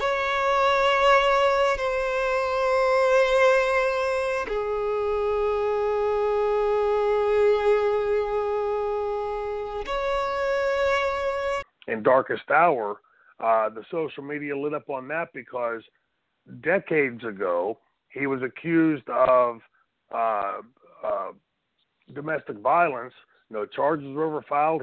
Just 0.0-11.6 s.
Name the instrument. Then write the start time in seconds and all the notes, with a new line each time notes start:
violin
0.00 C#5
1.77 C5
4.48 G#4
9.85 C#5